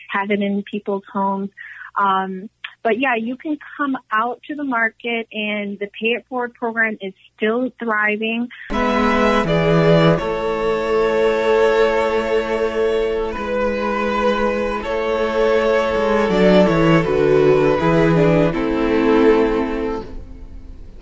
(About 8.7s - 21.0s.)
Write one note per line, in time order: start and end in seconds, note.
8.70 9.44 G#3
8.70 9.46 B3
8.70 9.46 B4
8.70 9.46 E5
9.44 10.18 E3
9.44 16.31 E4
9.44 10.19 G#4
9.44 10.17 D5
10.17 13.35 A3
10.17 13.31 A4
10.17 13.32 C#5
13.31 14.79 B4
13.31 14.83 B4
13.37 14.84 G#3
14.81 15.95 A3
14.81 17.77 A4
14.81 16.30 C#5
15.96 16.29 G#3
16.29 16.66 F#3
16.29 16.65 D4
16.29 16.67 D5
16.65 17.05 E3
16.65 17.02 E4
16.65 17.03 C#5
17.03 17.79 D3
17.03 17.77 F#4
17.03 18.52 B4
17.79 18.53 E3
17.79 18.15 E4
17.79 18.52 G#4
18.15 18.52 D4
18.52 20.01 A3
18.52 20.01 C4
18.52 20.00 E4
18.52 20.01 A4